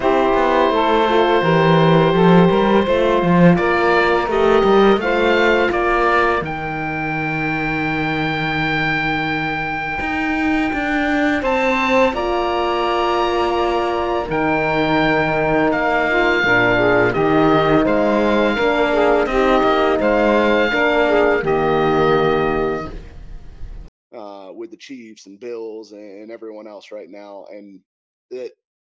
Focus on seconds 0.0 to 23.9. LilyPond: <<
  \new Staff \with { instrumentName = "oboe" } { \time 4/4 \tempo 4 = 84 c''1~ | c''4 d''4 dis''4 f''4 | d''4 g''2.~ | g''1 |
a''4 ais''2. | g''2 f''2 | dis''4 f''2 dis''4 | f''2 dis''2 | }
  \new Staff \with { instrumentName = "saxophone" } { \time 4/4 g'4 a'4 ais'4 a'8 ais'8 | c''4 ais'2 c''4 | ais'1~ | ais'1 |
c''4 d''2. | ais'2~ ais'8 f'8 ais'8 gis'8 | g'4 c''4 ais'8 gis'8 g'4 | c''4 ais'8 gis'8 g'2 | }
  \new Staff \with { instrumentName = "horn" } { \time 4/4 e'4. f'8 g'2 | f'2 g'4 f'4~ | f'4 dis'2.~ | dis'1~ |
dis'4 f'2. | dis'2. d'4 | dis'2 d'4 dis'4~ | dis'4 d'4 ais2 | }
  \new Staff \with { instrumentName = "cello" } { \time 4/4 c'8 b8 a4 e4 f8 g8 | a8 f8 ais4 a8 g8 a4 | ais4 dis2.~ | dis2 dis'4 d'4 |
c'4 ais2. | dis2 ais4 ais,4 | dis4 gis4 ais4 c'8 ais8 | gis4 ais4 dis2 | }
>>